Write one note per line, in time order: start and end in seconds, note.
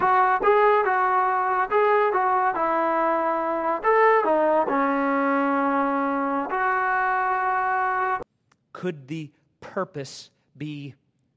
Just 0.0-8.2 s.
0.00 0.41 F#4
0.43 0.84 G#4
0.84 1.69 F#4
1.70 2.13 G#4
2.13 2.54 F#4
2.54 3.82 E4
3.83 4.24 A4
4.24 4.67 D#4
4.68 6.49 C#4
6.50 8.20 F#4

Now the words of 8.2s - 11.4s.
could the purpose be